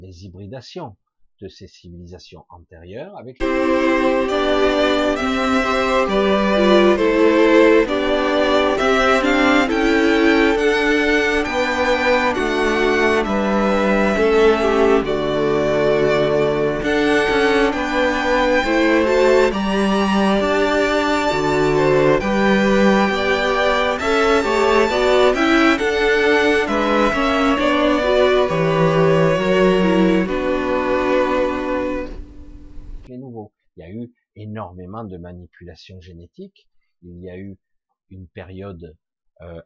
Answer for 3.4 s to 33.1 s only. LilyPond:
<<
  \new Staff \with { instrumentName = "violin" } { \time 4/4 \tempo 4 = 67 c''4 d''4 e''4 d''4 | c''4 d''4 e''8 f''8 g''4 | fis''4 g''4 fis''4 e''4~ | e''4 d''2 fis''4 |
g''4. a''8 ais''4 a''4~ | a''4 g''2 a''4~ | a''8 g''8 fis''4 e''4 d''4 | cis''2 b'2 | }
  \new Staff \with { instrumentName = "violin" } { \time 4/4 g'2~ g'8 c''8 b'4 | a'4 g'2 a'4~ | a'4 b'4 fis'4 b'4 | a'8 g'8 fis'2 a'4 |
b'4 c''4 d''2~ | d''8 c''8 b'4 d''4 e''8 cis''8 | d''8 e''8 a'4 b'8 cis''4 b'8~ | b'4 ais'4 fis'2 | }
  \new Staff \with { instrumentName = "viola" } { \time 4/4 e'4 d'4 c'8 g'4 f'8 | e'4 d'4 c'8 d'8 e'4 | d'1 | cis'4 a2 d'4~ |
d'4 e'8 fis'8 g'2 | fis'4 g'2 a'8 g'8 | fis'8 e'8 d'4. cis'8 d'8 fis'8 | g'4 fis'8 e'8 d'2 | }
  \new Staff \with { instrumentName = "cello" } { \time 4/4 c'4 b4 c'4 g4 | a4 b4 c'4 cis'4 | d'4 b4 a4 g4 | a4 d2 d'8 cis'8 |
b4 a4 g4 d'4 | d4 g4 b4 cis'8 a8 | b8 cis'8 d'4 gis8 ais8 b4 | e4 fis4 b2 | }
>>